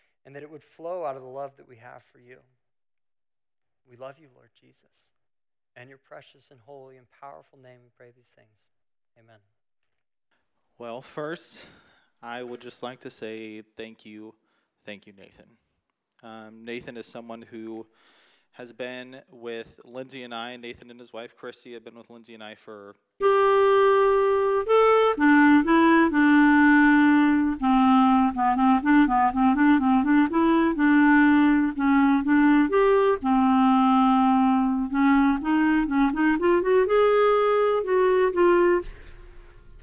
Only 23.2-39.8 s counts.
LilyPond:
\new Staff \with { instrumentName = "clarinet" } { \time 4/4 \tempo 4 = 123 g'2. a'4 | d'4 e'4 d'2~ | d'4 c'4. b8 c'8 d'8 | b8 c'8 d'8 c'8 d'8 e'4 d'8~ |
d'4. cis'4 d'4 g'8~ | g'8 c'2.~ c'8 | cis'4 dis'4 cis'8 dis'8 f'8 fis'8 | gis'2 fis'4 f'4 | }